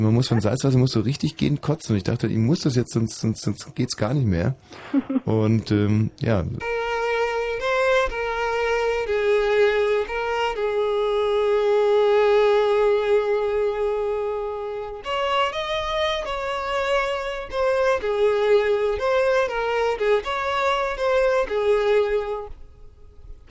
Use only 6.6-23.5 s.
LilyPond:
\new Staff \with { instrumentName = "violin" } { \time 4/4 \tempo 4 = 121 ais'2 c''4 ais'4~ | ais'4 gis'2 ais'4 | gis'1~ | gis'1~ |
gis'4 cis''4 dis''4. cis''8~ | cis''2 c''4 gis'4~ | gis'4 c''4 ais'4 gis'8 cis''8~ | cis''4 c''4 gis'2 | }